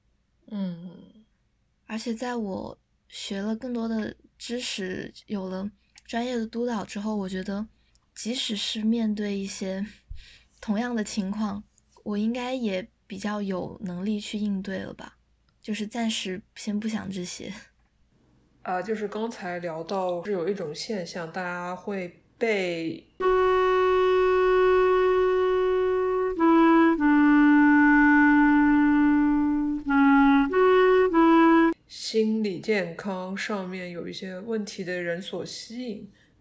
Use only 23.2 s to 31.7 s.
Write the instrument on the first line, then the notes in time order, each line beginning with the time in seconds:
clarinet
23.20 F#4
26.36 E4
26.96 D4
29.85 C#4
30.49 F#4
31.09 E4